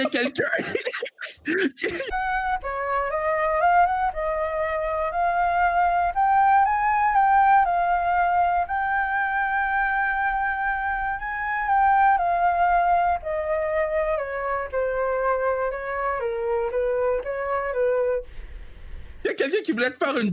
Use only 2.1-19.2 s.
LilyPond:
\new Staff \with { instrumentName = "flute" } { \time 4/4 \tempo 4 = 119 fis''4 cis''4 dis''4 f''8 fis''8 | dis''2 f''2 | g''4 gis''4 g''4 f''4~ | f''4 g''2.~ |
g''2 gis''4 g''4 | f''2 dis''2 | cis''4 c''2 cis''4 | ais'4 b'4 cis''4 b'4 | }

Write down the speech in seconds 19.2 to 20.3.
y a quelqu'un qui voulait te faire une